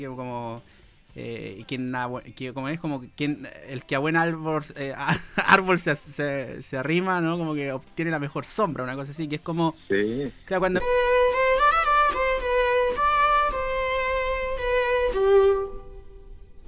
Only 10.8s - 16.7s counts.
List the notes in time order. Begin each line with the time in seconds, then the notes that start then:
10.80 B4
11.33 C5
11.59 D5
11.71 E5
11.84 D5
12.13 C5
12.40 B4
12.96 D5
13.51 C5
14.57 B4
15.13 G4